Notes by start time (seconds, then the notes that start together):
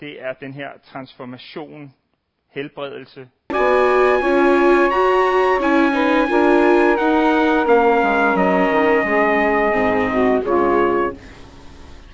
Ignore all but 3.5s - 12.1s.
3.50 F#4 D5 G#5
3.57 B3
4.20 C#4 F4 C#5
4.90 F#4 A#5
5.59 C#4 E4 G#5
5.92 D#4 B4
6.27 D4 F4 A#4
6.96 D#4 F#5
7.65 A#3 C#4 F5
8.02 G#3
8.34 F#3 D#5
8.70 D#3
9.03 G#3 G#4
9.71 G#2 C4
10.11 F#4
10.41 C#3 G#3 F4 C#5